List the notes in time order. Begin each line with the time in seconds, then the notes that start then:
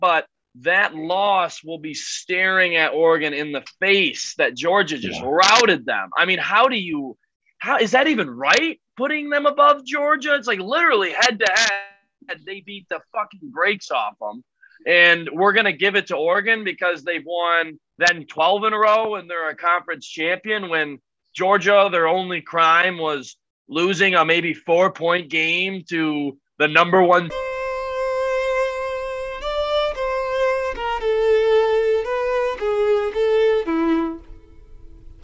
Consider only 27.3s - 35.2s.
27.30 C5
29.41 D5
29.95 C5
30.75 A#4
31.00 A4
32.04 B4
32.59 G#4
33.14 A4
33.65 E4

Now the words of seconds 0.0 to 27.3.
but that loss will be staring at Oregon in the face that Georgia just Yeah. routed them. I mean, how do you how is that even right? Putting them above Georgia? It's like literally head to head. They beat the fucking brakes off them. And we're gonna give it to Oregon because they've won then 12 in a row and they're a conference champion when Georgia, their only crime was losing a maybe four point game to the number one